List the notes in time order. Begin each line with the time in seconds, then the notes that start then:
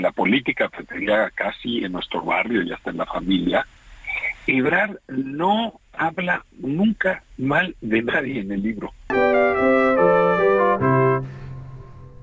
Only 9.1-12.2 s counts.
9.10 B3 G4 D5 G5
9.33 F5
9.54 C4 C5 E5
9.96 F3 A4 D5
10.37 G3 G4 B4
10.58 F4
10.79 C3 E4 G4 C5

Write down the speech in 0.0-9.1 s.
en la política, pues casi en nuestro barrio y hasta en la familia, Ebrard no habla nunca mal de nadie en el libro.